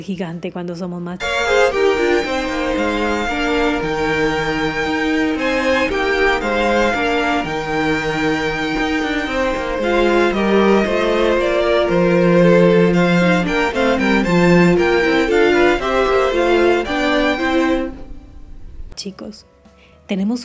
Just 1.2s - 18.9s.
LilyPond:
<<
  \new Staff \with { instrumentName = "violin" } { \time 4/4 \tempo 4 = 115 f''4 g''2 f''4~ | f''4 g''2. | gis''4 g''4 f''2 | g''1~ |
g''8 f''4 dis''2 d''8~ | d''8 c''2 f''4 g''8 | f''8 g''8 a''4 g''4 f''4 | e''4 f''4 g''2 | }
  \new Staff \with { instrumentName = "violin" } { \time 4/4 cis''8 c''8 ais'4 c''2 | ais'1 | c''4 g'4 c''4 ais'4~ | ais'2.~ ais'8 c''8~ |
c''4. ais'4 c''4. | ais'4. a'4 c''4 ais'8 | c''8 ais'8 c''4 ais'4 a'8 b'8 | c''2 d''4 c''4 | }
  \new Staff \with { instrumentName = "viola" } { \time 4/4 ais'8 gis'8 g'8 f'8 dis'2 | d'4 dis'2.~ | dis'2. d'4 | dis'1~ |
dis'8 f'4 g'4 f'4.~ | f'2. dis'8 d'8 | c'4 f'4. e'8 f'4 | g'4 f'4 d'4 e'4 | }
  \new Staff \with { instrumentName = "cello" } { \time 4/4 ais4 dis'8 d'8 c'8 ais8 gis4 | ais4 dis2 dis'4 | c'4 ais4 gis4 ais4 | dis2~ dis8 dis'8 d'8 c'8 |
ais8 gis4 g4 a4 ais8~ | ais8 f2. ais8 | a8 g8 f4 ais8 c'8 d'4 | c'8 ais8 a4 b4 c'4 | }
>>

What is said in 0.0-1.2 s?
gigante cuando somos más